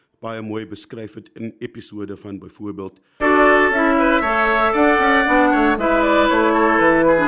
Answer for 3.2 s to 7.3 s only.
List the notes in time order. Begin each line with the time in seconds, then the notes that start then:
3.20 D4 F#4 A4 D5
3.69 C#4 E4 E5
3.98 B4
4.21 A3 A4 C#5
4.72 D4 D5 F#5
4.98 C#4
5.25 B3 D4
5.51 A3 C#5
5.77 G#3 E4 B4 E5
6.01 D5
6.28 A3 C#5
6.53 A4
6.78 E3 B4
7.07 G#4
7.17 D4